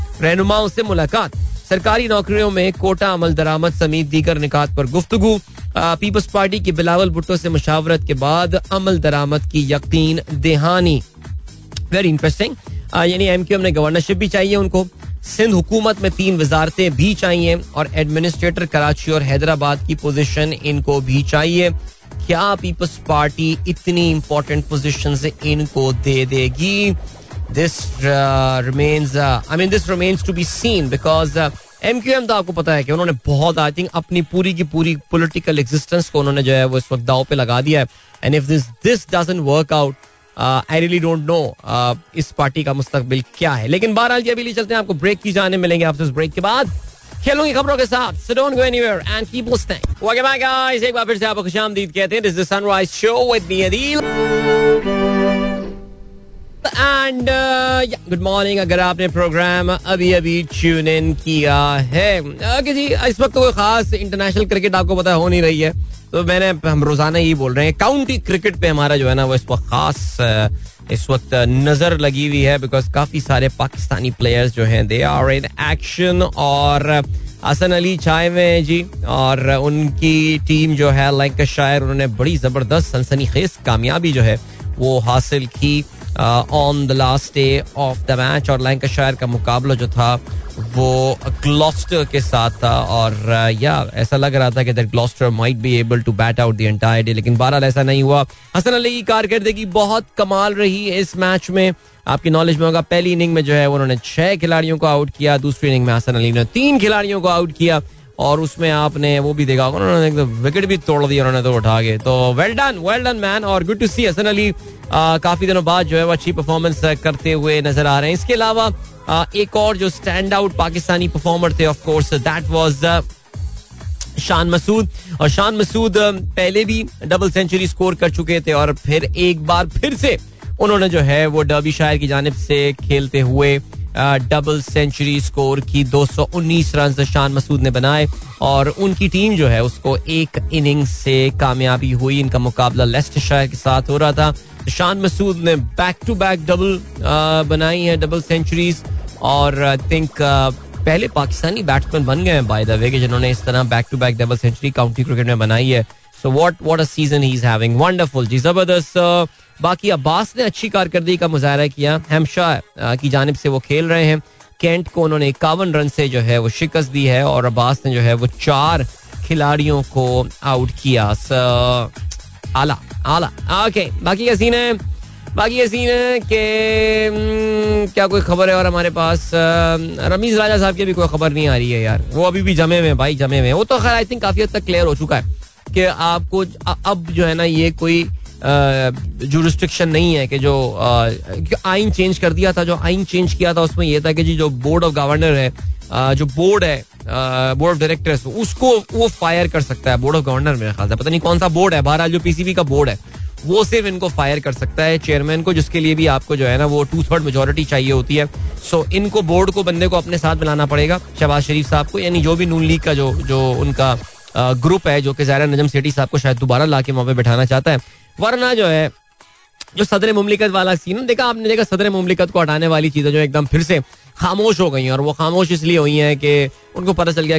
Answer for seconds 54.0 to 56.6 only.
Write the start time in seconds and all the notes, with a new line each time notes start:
54.00 D3 A3 A4 F#5
54.82 G3 B3 G4 D5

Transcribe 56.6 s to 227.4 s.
and good morning अगर आपने प्रोग्राम अभी अभी ट्यून इन किया है। ओके जी इस वक्त कोई खास इंटरनेशनल क्रिकेट आपको पता हो नहीं रही है। तो मैंने, हम रोज़ाना ही बोल रहे हैं काउंटी क्रिकेट पे हमारा जो है ना, वो इस वक्त खास इस वक्त नज़र लगी हुई है बिकॉज़ काफ़ी सारे पाकिस्तानी प्लेयर्स जो हैं दे आर इन एक्शन और, हसन अली छाए हुए हैं जी और उनकी टीम जो है लाइक शायर, उन्होंने बड़ी ज़बरदस्त सनसनी खेज कामयाबी जो है, वो हासिल की। On the last day of the match और लैंकशायर का मुकाबला जो था, वो ग्लॉस्टर के साथ था। और या ऐसा लग रहा था कि Gloucester might be able to bat out the entire day लेकिन बहरहाल ऐसा नहीं हुआ। हसन अली की कारकर्दगी बहुत कमाल रही इस मैच में। आपकी नॉलेज में होगा, पहली इनिंग में जो है उन्होंने छह खिलाड़ियों को आउट किया, दूसरी इनिंग में हसन अली ने तीन खिलाड़ियों को आउट किया। और उसमें आपने वो भी देखा, उन्होंने तो विकेट भी तोड़ दिया उन्होंने तो उठा के। तो well done well done man और good to see Hasan Ali काफ़ी दिनों बाद जो है वो अच्छी परफॉर्मेंस करते हुए नज़र आ रहे हैं। इसके अलावा एक और जो स्टैंड आउट पाकिस्तानी परफॉर्मर थे of course that was Shan Masood. और शान मसूद पहले भी डबल सेंचुरी स्कोर कर चुके थे और फिर एक बार फिर से उन्होंने जो है वो डर्बी शायर की जानब से खेलते हुए डबल सेंचुरी स्कोर की 219 रन शान मसूद ने बनाए और उनकी टीम जो है उसको एक इनिंग से कामयाबी हुई। इनका मुकाबला लेस्ट शायर के साथ हो रहा था। शान मसूद ने बैक टू बैक डबल बनाई है डबल सेंचुरीज और आई थिंक पहले पाकिस्तानी बैट्समैन बन गए हैं बाय द वे जिन्होंने इस तरह back to back double century county cricket में बनाई है। So what what a season he is having wonderful जी, ज़बरदस्त बाकी अब्बास ने अच्छी कारकर्दगी का मुजाहरा किया, हेमशाह की जानब से वो खेल रहे हैं। कैंट को उन्होंने इक्यावन रन से जो है वो शिकस्त दी है और अब्बास ने जो है वो चार खिलाड़ियों को आउट किया। आला आला। ओके बाकी सीन है, बाकी ये सीन है कि क्या कोई खबर है और हमारे पास? रमीज राजा साहब की भी कोई खबर नहीं आ रही है यार। वो अभी भी जमे में भाई, जमे में वो तो खैर आई थिंक काफ़ी हद तक क्लियर हो चुका है कि आपको अब जो है ना ये कोई जो रिस्ट्रिक्शन नहीं है कि जो आइन चेंज कर दिया था, जो आइन चेंज किया था, उसमें यह था कि जी जो बोर्ड ऑफ़ गवर्नर है जो बोर्ड है बोर्ड ऑफ़ डायरेक्टर्स उसको वो फायर कर सकता है बोर्ड ऑफ़ गवर्नर मेरे ख्याल पता नहीं कौन सा बोर्ड है, बहरहाल जो पीसीबी का बोर्ड है, वो सिर्फ़ इनको फायर कर सकता है चेयरमैन को, जिसके लिए भी आपको जो है ना, वो टू थर्ड मेजोरिटी चाहिए होती है। सो इनको बोर्ड को, बंदे को अपने साथ मिलाना पड़ेगा, शहबाज शरीफ साहब को, यानी जो भी नून लीग का जो जो उनका ग्रुप है, जो कि जायरा नजम सेठी साहब को शायद दोबारा ला के वहाँ पे बैठाना चाहता है। वरना जो है, जो सदर मुमलिकत वाला सीन देखा आपने, देखा सदर मुमलिकत को हटाने वाली चीज़ें जो एकदम फिर से खामोश हो गई हैं और वो खामोश इसलिए हुई हैं कि उनको पता चल गया